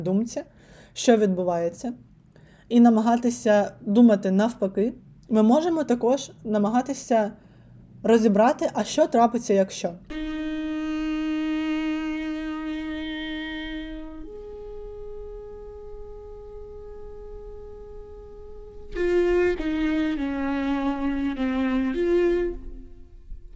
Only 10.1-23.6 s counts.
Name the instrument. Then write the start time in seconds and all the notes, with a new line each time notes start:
viola
10.10 D#4
14.23 G#4
18.96 F4
19.59 D#4
20.17 C#4
21.36 C4
21.94 F4